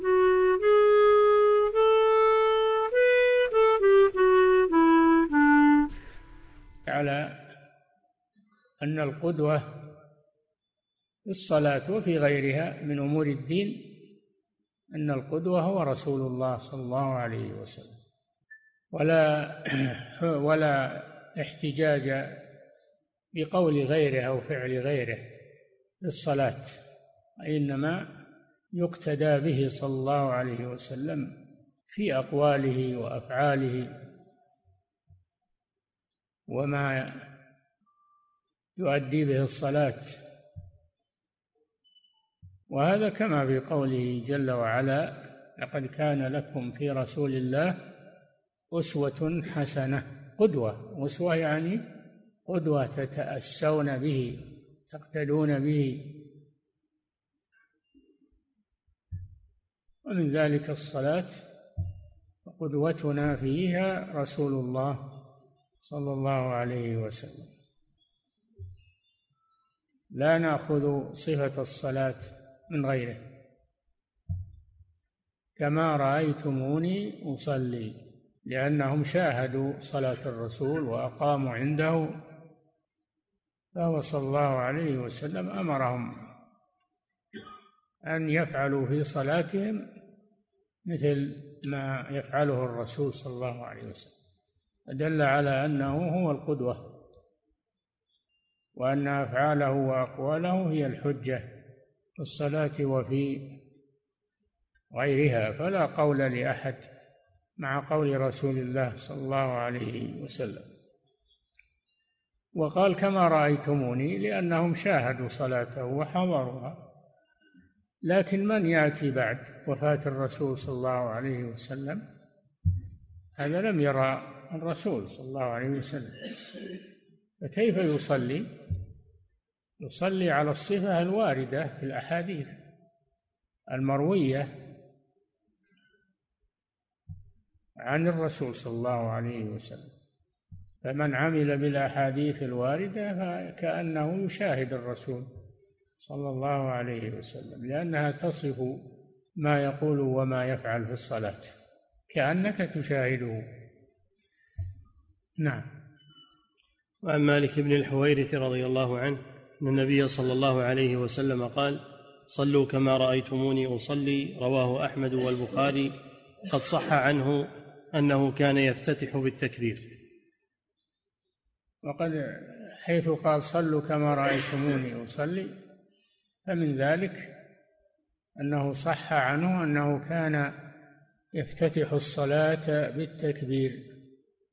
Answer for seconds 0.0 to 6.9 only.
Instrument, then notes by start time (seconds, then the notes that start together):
clarinet
0.00 F#4
0.59 G#4
1.72 A4
2.91 B4
3.51 A4
3.79 G4
4.14 F#4
4.68 E4
5.28 D4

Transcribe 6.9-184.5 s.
على أن القدوة في الصلاة وفي غيرها من أمور الدين أن القدوة هو رسول الله صلى الله عليه وسلم ولا ولا احتجاج بقول غيره أو فعل غيره في الصلاة إنما يقتدى به صلى الله عليه وسلم في أقواله وأفعاله. وما يؤدي به الصلاة. وهذا كما في قوله جل وعلا لقد كان لكم في رسول الله أسوة حسنة. قدوة. أسوة يعني قدوة تتأسون به تقتدون به. ومن ذلك الصلاة قدوتنا فيها رسول الله صلى الله عليه وسلم. لا نأخذ صفة الصلاة من غيره. كما رأيتموني أصلي لأنهم شاهدوا صلاة الرسول وأقاموا عنده فهو صلى الله عليه وسلم أمرهم أن يفعلوا في صلاتهم مثل ما يفعله الرسول صلى الله عليه وسلم. دل على أنه هو القدوة وأن أفعاله وأقواله هي الحجة في الصلاة وفي غيرها. فلا قول لأحد مع قول رسول الله صلى الله عليه وسلم. وقال كما رأيتموني لأنهم شاهدوا صلاته وحضروها. لكن من يأتي بعد وفاة الرسول صلى الله عليه وسلم؟ هذا لم يرى الرسول صلى الله عليه وسلم. فكيف يصلي؟ يصلي على الصفة الواردة في الأحاديث المروية عن الرسول صلى الله عليه وسلم. فمن عمل بالأحاديث الواردة فكأنه يشاهد الرسول. صلى الله عليه وسلم لأنها تصف ما يقول وما يفعل في الصلاة كأنك تشاهده نعم. وعن مالك بن الحويرث رضي الله عنه أن النبي صلى الله عليه وسلم قال صلوا كما رأيتموني أصلي رواه أحمد والبخاري قد صح عنه أنه كان يفتتح بالتكبير. وقد حيث قال صلوا كما رأيتموني أصلي. فمن ذلك أنه صح عنه أنه كان يفتتح الصلاة بالتكبير